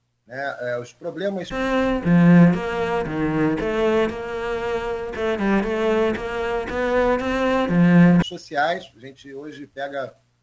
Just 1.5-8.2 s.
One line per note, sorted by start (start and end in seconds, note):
1.50 2.02 C4
2.04 2.53 F3
2.53 3.05 A#3
3.06 3.57 D#3
3.60 4.09 A3
4.09 5.13 A#3
5.15 5.38 A3
5.38 5.63 G3
5.63 6.14 A3
6.16 6.67 A#3
6.69 7.19 B3
7.19 7.68 C4
7.68 8.20 F3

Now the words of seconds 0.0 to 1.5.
né, é, os problemas